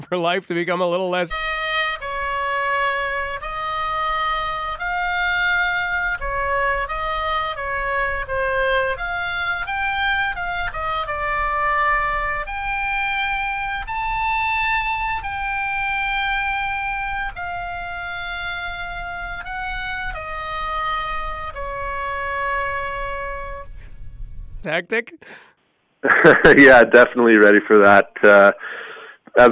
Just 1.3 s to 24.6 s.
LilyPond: \new Staff \with { instrumentName = "oboe" } { \time 4/4 \tempo 4 = 86 dis''4 cis''2 dis''4~ | dis''4 f''2 cis''4 | dis''4 cis''4 c''4 f''4 | g''4 f''8 dis''8 d''2 |
g''2 a''2 | g''2. f''4~ | f''2 fis''4 dis''4~ | dis''4 cis''2. | }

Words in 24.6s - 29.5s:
hectic? yeah, definitely ready for that. Uh, as